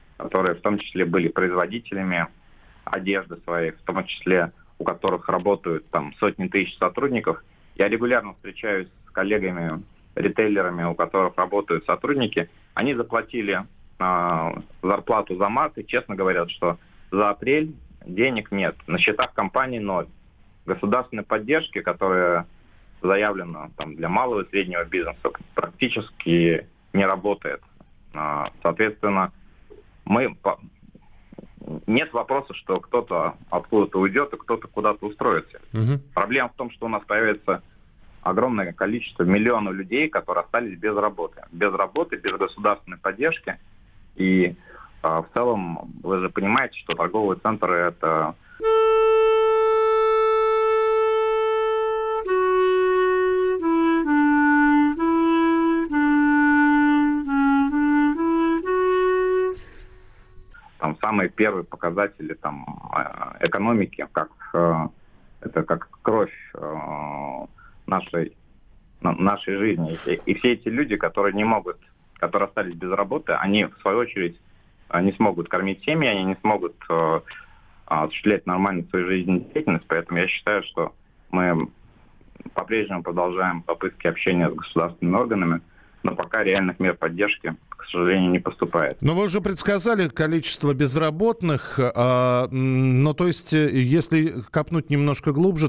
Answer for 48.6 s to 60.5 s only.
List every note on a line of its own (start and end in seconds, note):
48.60 52.24 A4
52.25 53.59 F#4
53.59 54.04 E4
54.04 54.95 D4
54.96 55.86 E4
55.89 57.24 D4
57.24 57.69 C#4
57.69 58.15 D4
58.15 58.60 E4
58.62 59.53 F#4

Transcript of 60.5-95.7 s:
там самые первые показатели там а, экономики, как а, это как кровь нашей на- нашей жизни. И, все эти люди, которые не могут, которые остались без работы, они в свою очередь не смогут кормить семьи, они не смогут осуществлять нормально свою жизнедеятельность, поэтому я считаю, что мы по-прежнему продолжаем попытки общения с государственными органами, но пока реальных мер поддержки, к сожалению, не поступает. Но вы уже предсказали количество безработных, а, ну то есть, э, если копнуть немножко глубже,